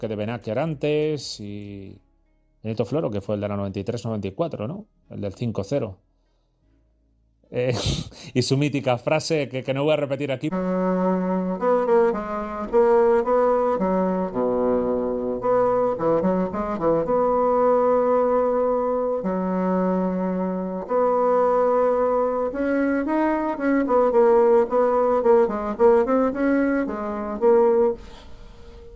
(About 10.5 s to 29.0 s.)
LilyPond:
\new Staff \with { instrumentName = "bassoon" } { \time 4/4 \tempo 4 = 110 fis2 b8 ais8 gis4 | ais4 b4 fis4 b,4~ | b,4 b4 e8 fis8 gis8 e8 | b1 |
fis2. b4~ | b2 cis'4 dis'4 | cis'8 b8 ais4 b4 ais8 gis8 | ais8 c'8 cis'4 gis4 ais4 | }